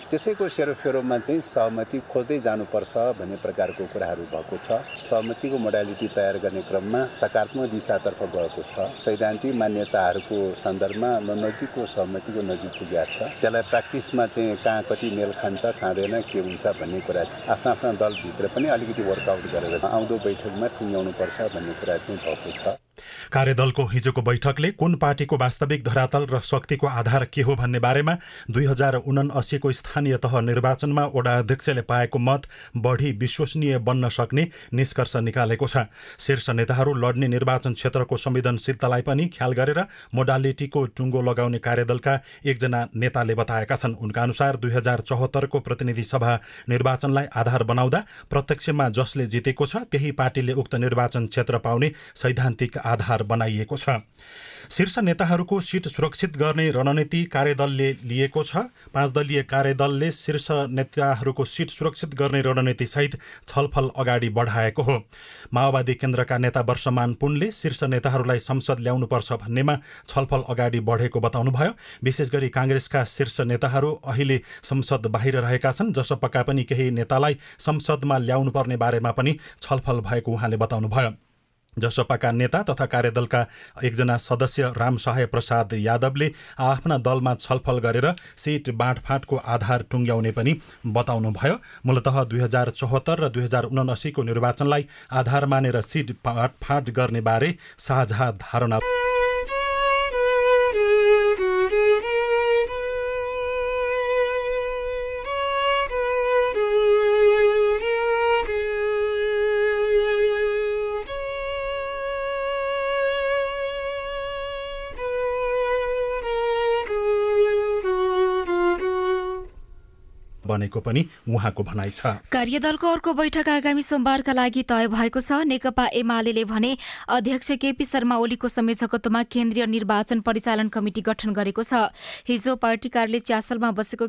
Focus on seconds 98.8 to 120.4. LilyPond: \new Staff \with { instrumentName = "violin" } { \time 4/4 \tempo 4 = 93 b'4 cis''4 b'4 gis'4 | fis'8 gis'8 ais'4 b'2~ | b'2 cis''4 b'4 | gis'2 ais'4 gis'4~ |
gis'2. cis''4~ | cis''1~ | cis''4 b'2 ais'4 | gis'4. fis'4 f'8 fis'4 | }